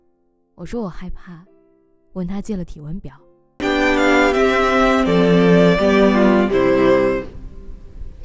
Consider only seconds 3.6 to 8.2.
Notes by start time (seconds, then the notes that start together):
3.60 B3 D4 G4 G5
3.97 F5
4.33 C4 E5
5.05 F3 A4 D5
5.78 G3 B3 G4
6.13 F4
6.48 C3 G3 E4 C5